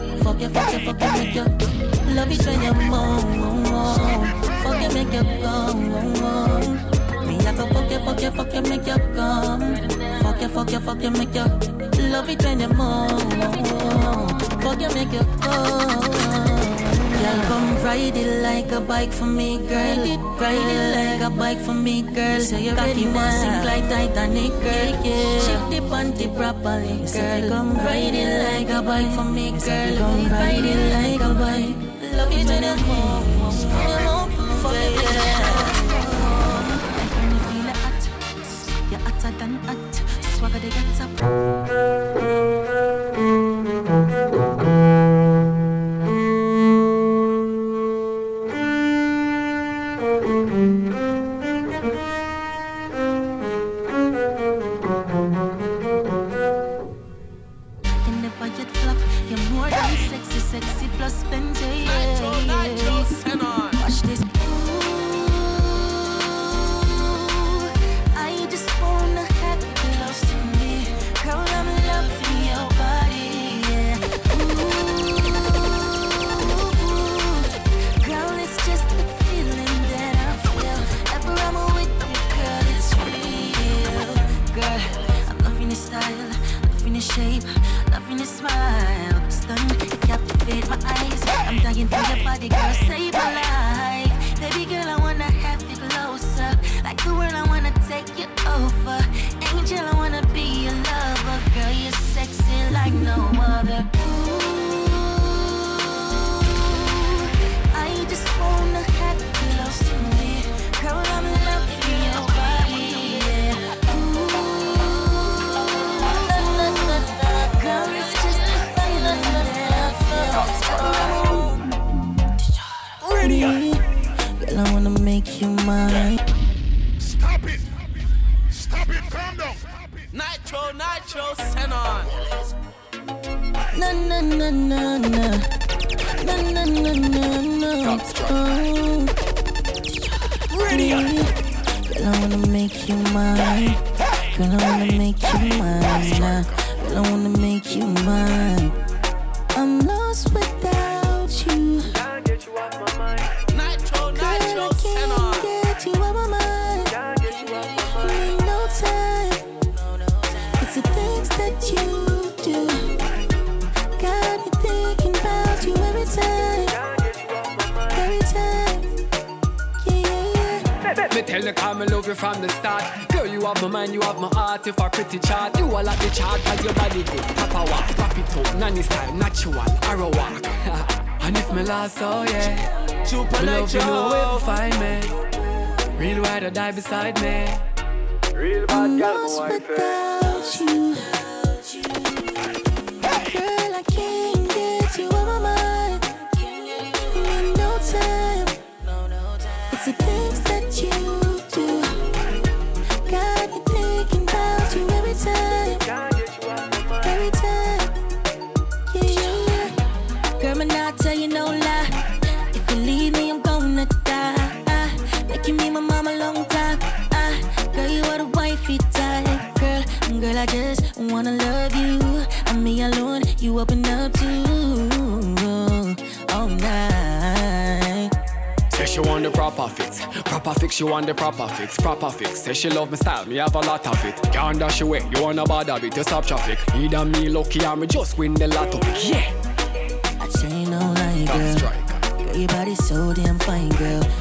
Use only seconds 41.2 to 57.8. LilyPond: \new Staff \with { instrumentName = "double bass" } { \time 4/4 \tempo 4 = 123 b,4 b4 ais4 b4 | a4 gis8 e8 b8 b,8 e4~ | e2 a2~ | a2. d'4~ |
d'2 ais8 a8 g4 | c'4 d'8 dis'16 ais16 dis'2 | c'4 gis4 cis'8 b8 ais8 gis8 | fis8 f8 fis8 gis8 ais8 fis8 b4 | }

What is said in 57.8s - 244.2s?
you never yet flop. You're more than sexy, sexy plus Benji. Nitro, nitro. Watch this. Ooh, I'm dying for your body, girl, save my life. Baby girl, I wanna have you closer. Like the world, I Me tell you car, me love you from the start. Girl, you have my mind, you have my heart. If I pretty chart, you all at the chart, cause your body good. Papa walk, pop it up, nanny style, natural, arrow walk. and if me lost, oh yeah. Super me love you, no way to find me. Real ride or die beside me. Real bad girl, my wife. Without you. Girl, I can't get you on my mind. In no time. It's a thing girl, I just wanna love you. I'm me alone, you open up to oh, all night. Say she want the proper fix, proper fix. She want the proper fix, proper fix. Say she love my style, me have a lot of it. Can't dash away, you wanna bother bit to stop traffic. Either me lucky or me just win the lotto. Yeah, I say no lie, girl. striker. Girl, your body's so damn fine, girl.